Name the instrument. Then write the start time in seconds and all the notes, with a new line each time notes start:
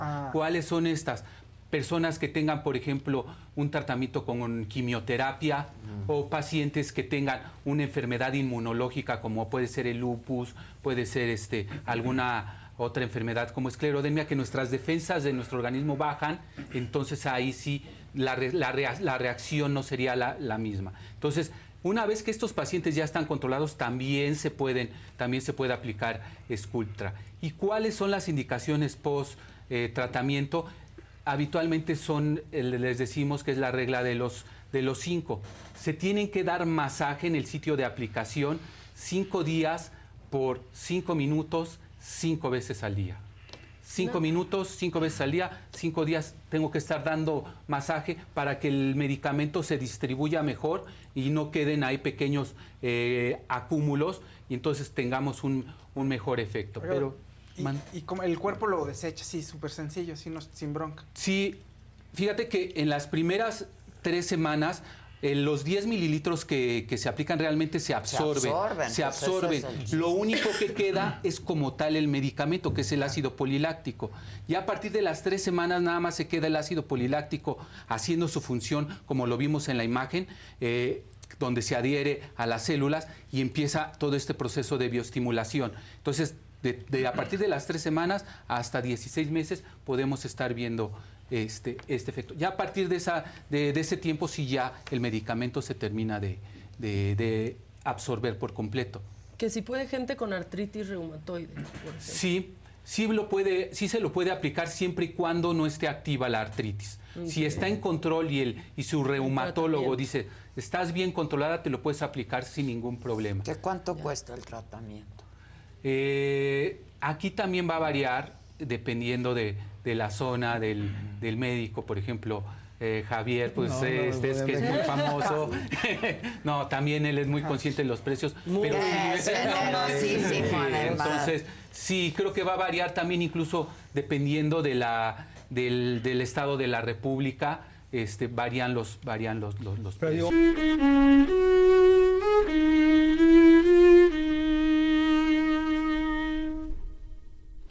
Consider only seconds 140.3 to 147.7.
viola
140.30 E4
140.57 D#4
140.78 C#4
141.27 F#4
142.21 G#4
142.48 D#4
143.17 E4
143.63 F4
144.10 D#4